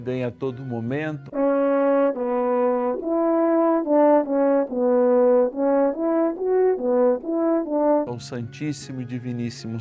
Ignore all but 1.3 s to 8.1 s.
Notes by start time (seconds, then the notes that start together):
1.32 C#4
2.14 B3
3.01 E4
3.85 D4
4.24 C#4
4.69 B3
5.51 C#4
5.92 E4
6.36 F#4
6.77 B3
7.23 E4
7.65 D4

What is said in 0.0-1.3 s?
deem a todo momento